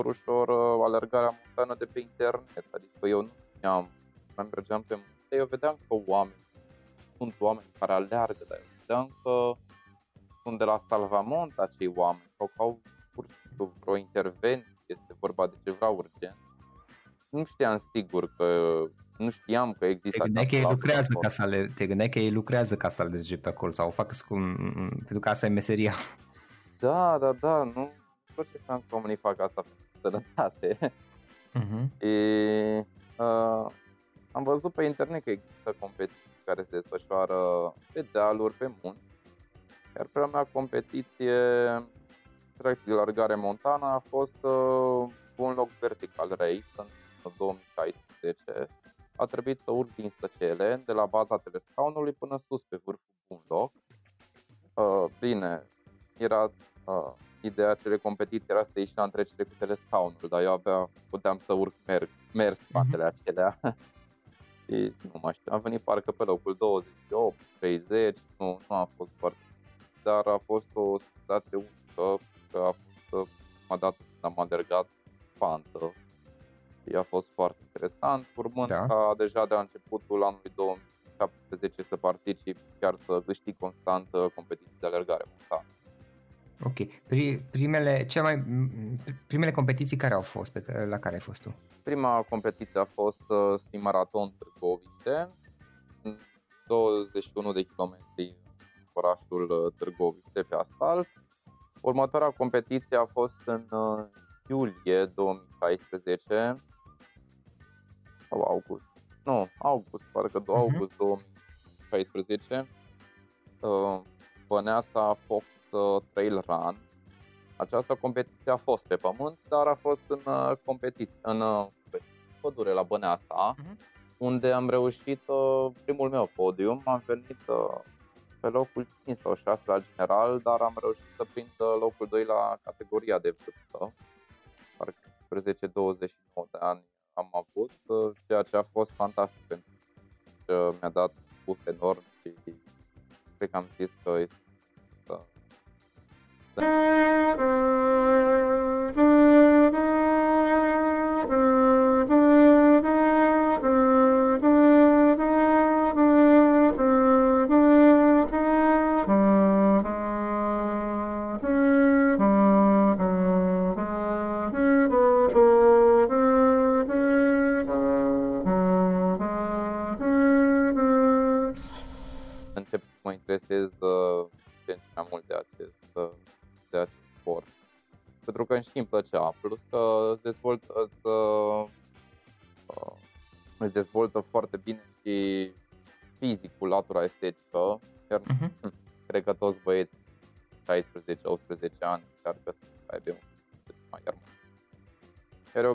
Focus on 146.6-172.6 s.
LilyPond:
\new Staff \with { instrumentName = "bassoon" } { \time 4/4 \tempo 4 = 77 dis'4 c'2 d'4 | dis'2 c'4 d'4 | dis'4 c'4 d'4 dis'4 | d'4 c'4 d'4 dis'4 |
g4 gis2 cis'4 | g4 fis4 gis4 cis'8 b8 | ais4 c'4 cis'4 cis4 | fis4 gis4 cis'4 c'4 | }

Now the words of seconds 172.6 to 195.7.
încep să mă interesez uh, ce în mai mult de acest, de acest sport. Pentru că și îmi plăcea, plus că îți dezvoltă, uh, îți dezvoltă foarte bine și fizicul, latura estetică, chiar uh-huh. cred că toți băieți 16-18 ani încearcă să aibă un mai armonic. Iar eu